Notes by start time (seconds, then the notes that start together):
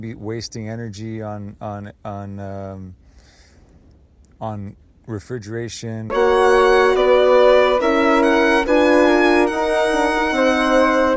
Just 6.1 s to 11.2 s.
6.10 A#3 F#4 C#5 F#5
6.94 B3 B4 D5
7.78 C#4 E4 A#4 E5
8.22 F#5
8.66 D4 F4 B4 G#5
9.07 A#4
9.46 D#4 F#5
9.53 D#4
9.92 D4
10.16 D#4
10.31 C4 C5